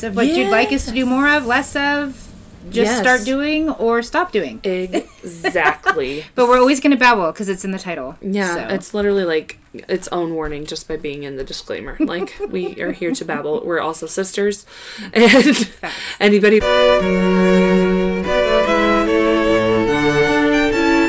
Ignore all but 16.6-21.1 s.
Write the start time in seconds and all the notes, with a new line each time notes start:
16.60 B3 F#4 B4 D5
16.99 F#3 A#4 C#5
18.22 B3 B4 D5
18.43 A3
18.66 G#3 E4 E5
19.05 A3 A4 C#5
19.48 A2
19.86 D3 D4 F#5
20.27 D4
20.52 G5
20.71 C#4 E4 A5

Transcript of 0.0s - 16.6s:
of what you'd like us to do more of, less of, just Yes. start doing or stop doing. Exactly. But we're always going to babble because it's in the title. yeah, So. it's literally like its own warning just by being in the disclaimer. Like we are here to babble. We're also sisters, and anybody